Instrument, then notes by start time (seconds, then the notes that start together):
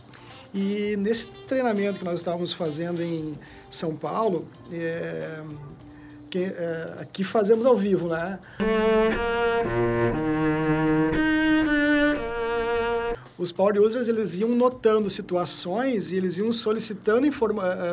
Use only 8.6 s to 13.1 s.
cello
8.60 A3
9.14 A#3
9.65 A#2
10.12 D#3
11.15 D#4
11.65 D4
12.16 A#3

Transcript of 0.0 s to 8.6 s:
E nesse treinamento que nós estávamos fazendo em São Paulo, é, que, é, aqui fazemos ao vivo, né?